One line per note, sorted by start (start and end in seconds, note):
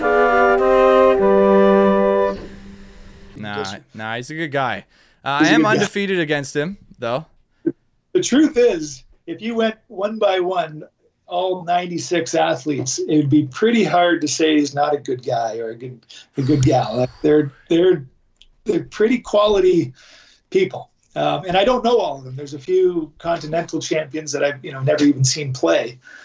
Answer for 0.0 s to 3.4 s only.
0.00 0.58 B3
0.00 0.29 G#4
0.00 0.57 D5
0.00 0.58 F5
0.29 2.32 G4
0.57 1.17 C4
0.57 1.16 C5
0.57 1.16 D#5
1.19 2.35 G3
1.19 2.35 B4
1.19 2.36 D5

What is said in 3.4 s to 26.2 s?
Nah, just... nah, he's a good guy. Uh, I am undefeated guy. against him though the truth is, if you went one by one, all 96 athletes, it would be pretty hard to say he's not a good guy or a good a good gal. Like they're they're they're pretty quality people. Um, and I don't know all of them. There's a few continental champions that I've you know never even seen play.